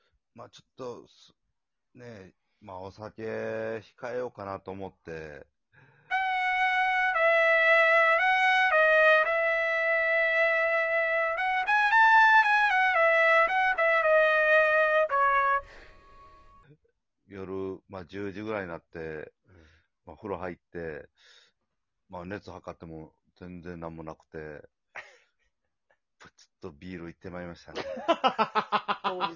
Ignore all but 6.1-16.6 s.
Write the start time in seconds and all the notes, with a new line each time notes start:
6.10 F#5
7.14 E5
8.19 F#5
8.71 D#5
9.24 E5
11.37 F#5
11.66 G#5
11.91 A5
12.43 G#5
12.70 F#5
12.94 E5
13.48 F#5
13.77 E5
14.02 D#5
15.09 C#5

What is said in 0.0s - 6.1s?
まあちょっとす、ねまあお酒控えようかなと思って、